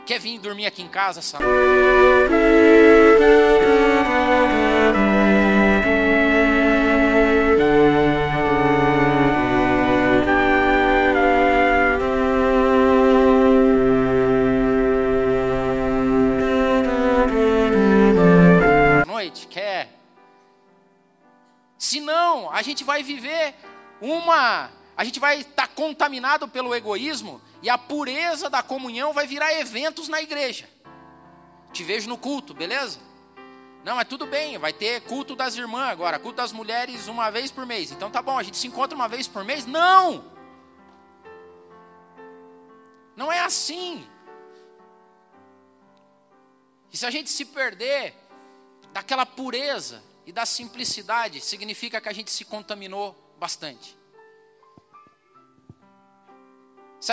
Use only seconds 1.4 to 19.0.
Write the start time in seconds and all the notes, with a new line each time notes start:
1.40 B3 F#4 B4 D5
2.26 C#4 E4 A4 E5
3.17 D4 F#5
3.63 C#4
4.04 B3 B4
4.51 A3
4.93 G3 E5
5.81 A3 C#4 A4
7.57 D3 D4 F#5
8.46 C#3
9.33 B2 B4
10.24 B3 G4 G5
11.14 F5
11.98 C4 E5
13.74 C3
16.40 C4
16.84 B3
17.29 A3 A4
17.74 G3
18.15 F3 D5
18.60 D3 F5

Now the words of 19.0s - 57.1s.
noite? Quer? Senão, a gente vai viver uma. A gente vai estar tá contaminado pelo egoísmo e a pureza da comunhão vai virar eventos na igreja. Te vejo no culto, beleza? Não, mas tudo bem, vai ter culto das irmãs agora, culto das mulheres uma vez por mês. Então tá bom, a gente se encontra uma vez por mês? Não! Não é assim. E se a gente se perder daquela pureza e da simplicidade, significa que a gente se contaminou bastante. Se